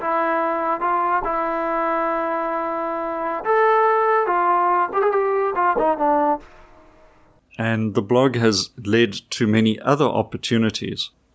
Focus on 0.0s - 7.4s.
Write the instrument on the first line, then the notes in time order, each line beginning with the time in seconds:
trombone
0.00 E4
0.80 F4
1.24 E4
3.44 A4
4.26 F4
4.92 G4
5.02 G#4
5.12 G4
5.55 F4
5.78 D#4
5.97 D4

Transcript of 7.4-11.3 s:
and the blog has led to many other opportunities.